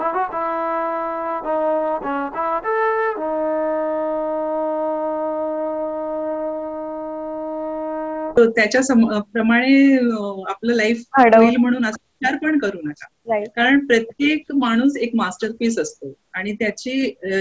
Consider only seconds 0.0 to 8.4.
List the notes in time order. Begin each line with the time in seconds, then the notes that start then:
0.00 E4
0.13 F#4
0.31 E4
1.43 D#4
2.02 C#4
2.34 E4
2.63 A4
3.16 D#4